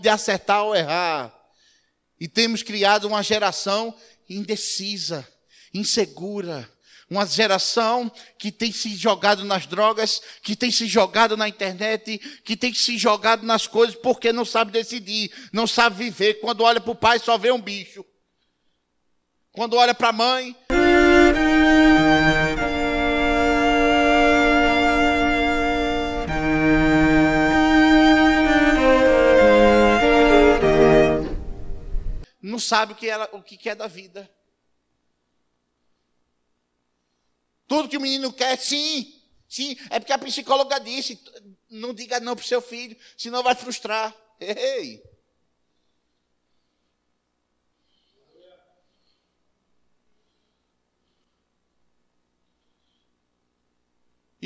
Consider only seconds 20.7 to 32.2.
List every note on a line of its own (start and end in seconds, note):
20.70 21.34 D4
20.70 21.34 F4
20.70 28.75 A#4
20.70 21.32 F5
21.34 22.57 D#4
21.34 21.96 D#4
21.34 22.56 G5
21.97 22.58 D#3
22.56 26.27 A#3
22.56 26.27 D4
22.56 26.27 F5
26.27 27.51 D#3
26.27 29.98 D#4
26.27 29.36 G5
27.52 28.44 D#4
28.44 28.75 D4
28.75 29.06 C4
28.75 29.99 C5
29.06 29.36 A#3
29.36 29.99 G#3
29.36 30.60 F5
29.99 30.61 A#3
29.99 30.59 D4
29.99 30.30 A#4
30.30 30.60 G#4
30.59 31.24 D#3
30.59 31.21 A#3
30.59 31.22 G4
30.59 31.22 D#5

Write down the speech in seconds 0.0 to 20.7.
de acertar ou errar. E temos criado uma geração indecisa, insegura, uma geração que tem se jogado nas drogas, que tem se jogado na internet, que tem se jogado nas coisas porque não sabe decidir, não sabe viver. Quando olha para o pai, só vê um bicho. Quando olha para a mãe,